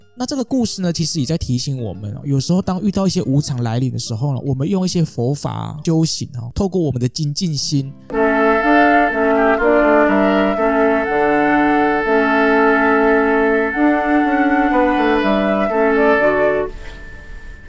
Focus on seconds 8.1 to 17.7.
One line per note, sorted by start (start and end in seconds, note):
8.10 8.60 A3
8.10 8.59 C#4
8.10 9.34 A4
8.10 8.61 E5
8.61 9.11 D4
8.61 9.10 D4
8.61 9.10 F5
9.10 9.59 A3
9.10 9.59 C#4
9.10 9.60 E5
9.36 9.57 G4
9.57 9.81 A#3
9.57 10.57 D4
9.57 10.06 F4
9.57 10.09 D5
9.81 10.06 A3
10.07 10.56 G3
10.07 10.56 A#4
10.07 11.04 E5
10.56 11.05 A3
10.56 11.05 C#4
10.56 14.71 A4
11.04 12.05 D3
11.04 12.04 D4
11.04 12.02 F#5
12.04 13.74 A3
12.04 13.74 C#4
12.04 13.71 E5
13.71 14.23 D4
13.71 15.70 D4
13.71 15.17 F#5
14.24 14.71 C#4
14.71 14.95 B3
14.71 15.69 B4
14.97 15.21 A3
15.21 15.69 G3
15.21 15.95 E5
15.69 16.18 A3
15.69 16.19 C#4
15.69 16.67 A4
15.95 16.69 D5
16.18 16.67 D3
16.18 16.68 F#4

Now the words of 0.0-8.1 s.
那这个故事呢，其实也在提醒我们哦，有时候当遇到一些无常来临的时候呢，我们用一些佛法修行哦，透过我们的精进心